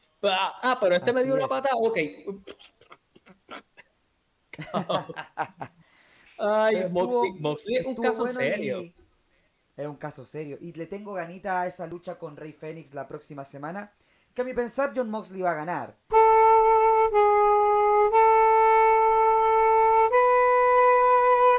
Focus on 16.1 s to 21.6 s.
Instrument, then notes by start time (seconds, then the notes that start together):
saxophone
16.11 A4
17.10 G#4
18.10 A4
20.10 B4